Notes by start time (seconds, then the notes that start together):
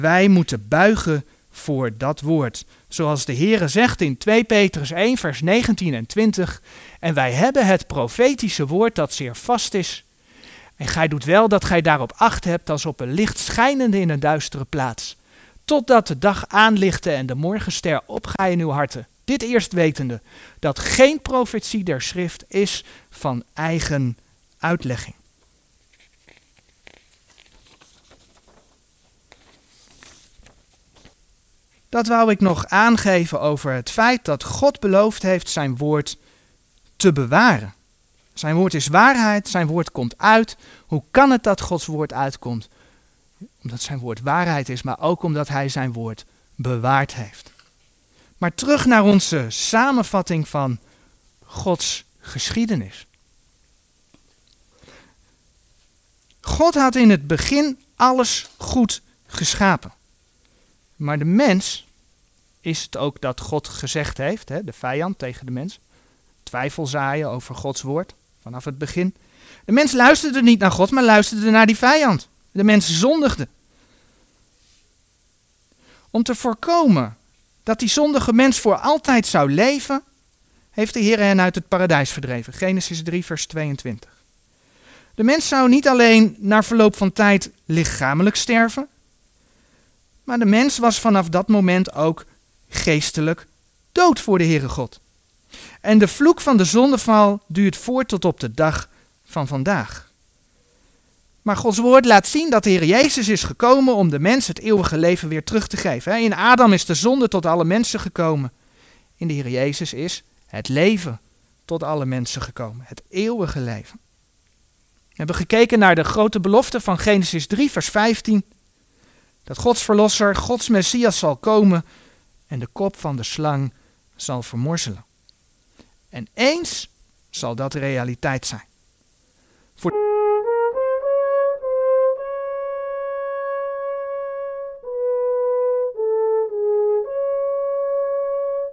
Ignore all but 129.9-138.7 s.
129.90 G#4
130.44 A#4
130.73 C5
131.01 C#5
131.60 C5
132.16 C#5
134.83 B4
135.94 A4
136.48 G#4
137.04 C#5